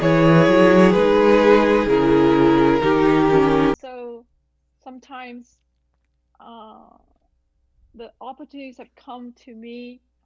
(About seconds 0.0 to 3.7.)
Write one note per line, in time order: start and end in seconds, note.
0.00 0.47 E3
0.00 0.95 E4
0.00 2.81 G#4
0.00 0.92 C#5
0.47 0.94 F#3
0.92 1.86 G#3
0.92 1.88 D#4
0.92 1.86 B4
1.86 2.79 C#3
1.86 2.81 E4
1.86 3.74 A#4
2.81 3.74 D#3
2.81 3.28 D#4
2.81 3.74 G4
3.30 3.74 C#4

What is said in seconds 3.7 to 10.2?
so sometimes uh, the opportunities that come to me,